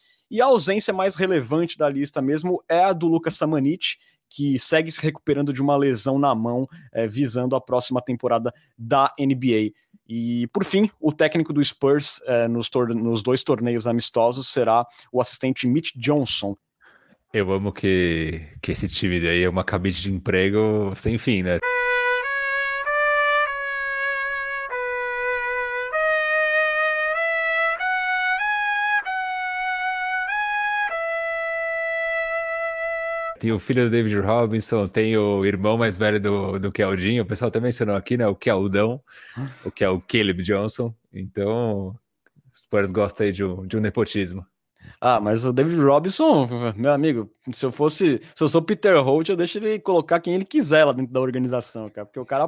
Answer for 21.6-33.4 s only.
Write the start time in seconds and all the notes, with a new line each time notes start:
21.62 B4
22.22 C#5
22.85 D5
23.46 C#5
24.70 B4
25.92 D#5
27.14 E5
27.79 F#5
28.38 G#5
29.05 F#5
30.28 G#5
30.90 E5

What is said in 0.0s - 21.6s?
e a ausência mais relevante da lista mesmo é a do Lucas Samanit, que segue se recuperando de uma lesão na mão, é, visando a próxima temporada da NBA. E, por fim, o técnico do Spurs é, nos, nos, dois torneios amistosos será o assistente Mitch Johnson. Eu amo que, que esse time daí é uma cabide de emprego sem fim, né?